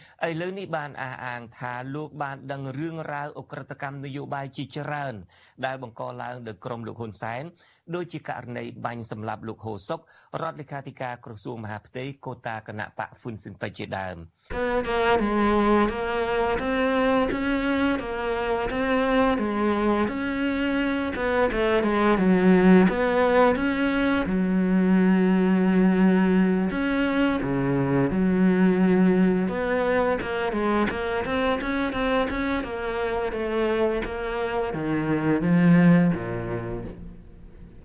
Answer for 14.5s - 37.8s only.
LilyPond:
\new Staff \with { instrumentName = "cello" } { \time 4/4 \tempo 4 = 86 b8 ais8 gis4 ais4 c'4 | cis'4 ais4 c'4 gis4 | cis'4. b8 a8 gis8 fis4 | b4 cis'4 fis2~ |
fis4. cis'4 cis4 fis8~ | fis4. b4 ais8 gis8 ais8 | c'8 cis'8 c'8 cis'8 ais4 a4 | ais4 dis4 f4 ais,4 | }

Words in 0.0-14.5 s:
ឥឡូវនេះបានអះអាងថាលោកបានដឹងរឿងរ៉ាវអ ுக ្រិតកម្មនយោបាយជាច្រើន ដែលបង្កឡើងដោយក្រុមលោកហ៊ុនសែនដូចជាករណីបាញ់សម្លាប់លោកហូសុករដ្ឋលេខាធិការក្រសួងមហាផ្ទៃកូតាគណៈបកហ្វុនស៊ិនប៉ិចជាដើម